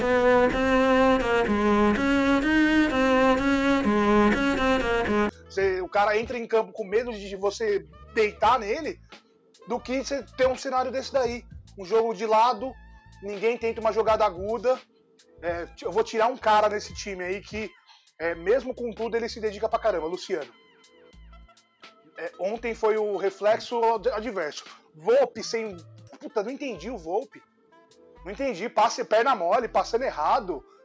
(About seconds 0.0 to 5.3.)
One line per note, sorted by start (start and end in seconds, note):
0.00 0.48 B3
0.52 1.20 C4
1.20 1.44 A#3
1.47 1.95 G#3
1.96 2.42 C#4
2.42 2.90 D#4
2.90 3.38 C4
3.38 3.84 C#4
3.84 4.32 G#3
4.33 4.57 C#4
4.58 4.80 C4
4.80 5.04 A#3
5.07 5.29 G#3